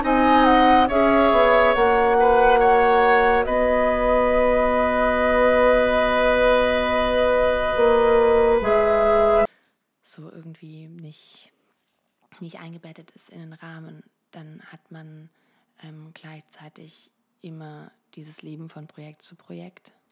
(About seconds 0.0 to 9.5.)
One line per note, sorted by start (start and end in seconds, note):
0.00 0.89 C4
0.00 0.86 D#4
0.00 0.87 D#5
0.00 0.44 G#5
0.44 0.87 F#5
0.87 1.31 C#4
0.87 1.75 G#4
0.87 2.16 C#5
0.87 1.73 E5
1.31 1.74 B3
1.73 3.45 A#3
1.73 8.60 F#4
1.73 3.43 F#5
2.19 2.59 B4
2.59 3.45 C#5
3.43 7.74 B3
3.43 9.45 B4
3.43 8.57 D#5
7.75 8.61 A#3
8.61 9.45 G#3
8.61 9.45 G#4
8.61 9.45 E5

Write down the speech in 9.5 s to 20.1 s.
so irgendwie nicht, nicht eingebettet ist in den Rahmen. Dann hat man ähm, gleichzeitig immer dieses Leben von Projekt zu Projekt.